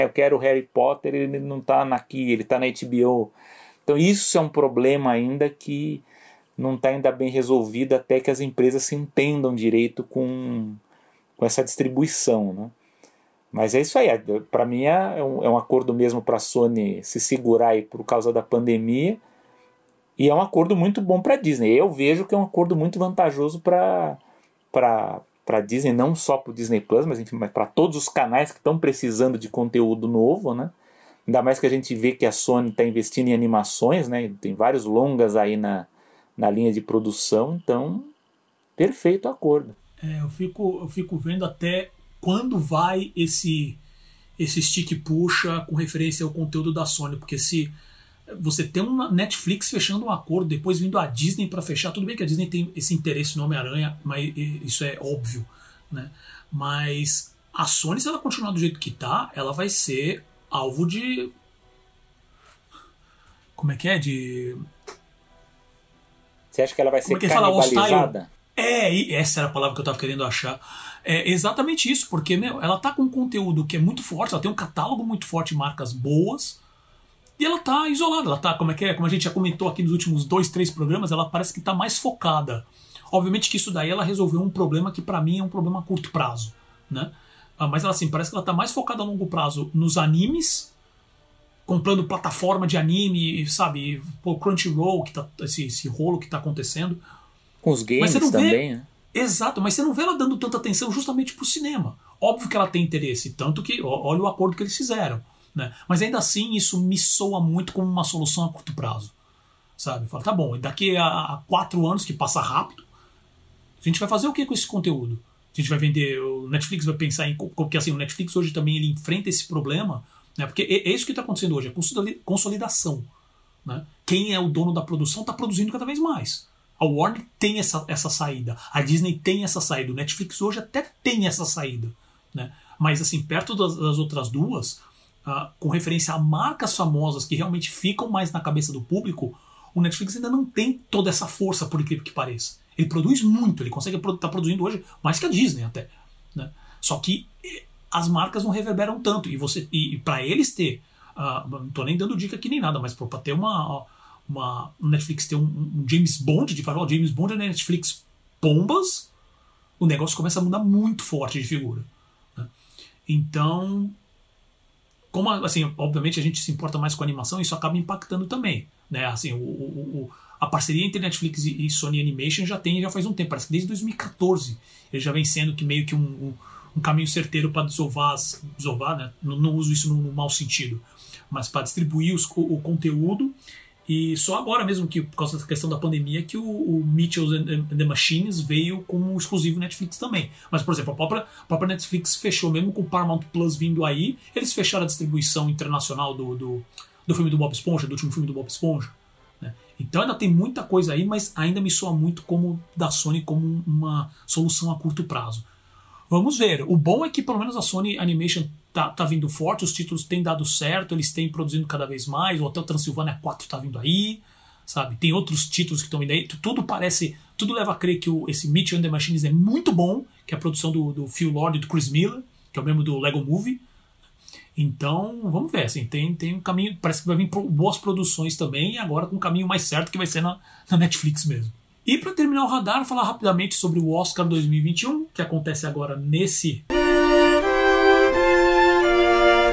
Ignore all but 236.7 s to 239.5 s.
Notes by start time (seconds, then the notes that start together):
236.70 D4 F4 D5 A#5
237.40 E4 G4 C5 G5
238.12 F4 A5
238.80 A#3 D5 F5